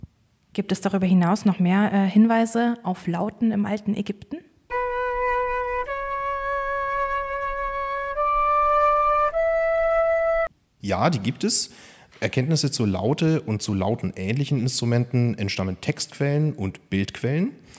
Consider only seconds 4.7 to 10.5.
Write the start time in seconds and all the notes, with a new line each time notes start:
4.70 B4
5.86 C#5
8.15 D5
9.32 E5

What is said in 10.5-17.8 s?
Ja, die gibt es. Erkenntnisse zu Laute und zu lautenähnlichen Instrumenten entstammen Textquellen und Bildquellen.